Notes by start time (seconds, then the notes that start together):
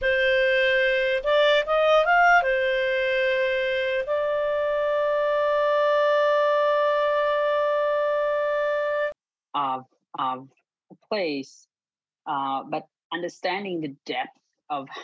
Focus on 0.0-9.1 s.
0.01 C5
1.23 D5
1.65 D#5
2.05 F5
2.42 C5
4.06 D5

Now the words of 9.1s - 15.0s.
of of a place, uh, but understanding the depth of